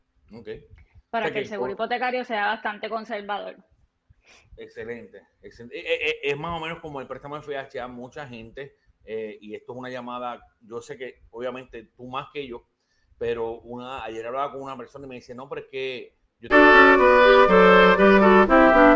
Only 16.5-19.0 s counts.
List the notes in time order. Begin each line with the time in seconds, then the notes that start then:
16.50 D4 F#4 A4 D5
16.72 C#4
16.98 B3 B4
17.23 G4
17.47 F#3 A4 C5
17.96 G3 G4 B4
18.20 F#4 A4
18.47 C4 E4 G4 E5
18.72 B3 D4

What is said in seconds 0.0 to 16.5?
Ok. Para que el seguro hipotecario sea bastante conservador. Excelente, eh, eh, eh, Es, más o menos como el préstamo FHA, mucha gente, y esto es una llamada, yo sé que obviamente tú más que yo, pero una, ayer hablaba con una persona y me dice, no, pero es que yo